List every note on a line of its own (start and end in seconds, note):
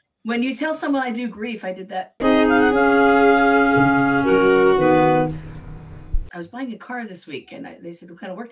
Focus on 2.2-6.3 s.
2.20 2.70 C4
2.20 2.71 D#4
2.20 4.24 G#4
2.20 2.46 D#5
2.48 2.60 F5
2.60 2.73 F#5
2.70 3.72 C#4
2.70 4.76 C#4
2.70 4.24 F5
3.76 4.27 C#3
4.24 4.76 F#3
4.24 5.26 F#4
4.24 4.75 A#4
4.76 5.27 D#3
4.76 5.29 B3
4.76 5.28 B4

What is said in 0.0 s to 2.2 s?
When you tell someone I do grief, I did that.